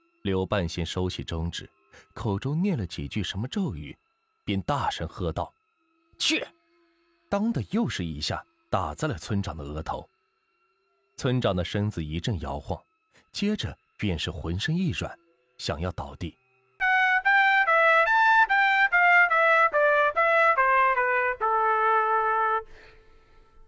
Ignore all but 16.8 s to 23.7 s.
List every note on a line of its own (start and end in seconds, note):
16.80 17.22 F#5
17.24 17.66 G5
17.66 18.06 E5
18.06 18.47 A5
18.49 18.90 G5
18.91 19.29 F5
19.29 19.71 E5
19.72 20.14 D5
20.15 20.56 E5
20.56 20.95 C5
20.95 21.37 B4
21.40 22.65 A4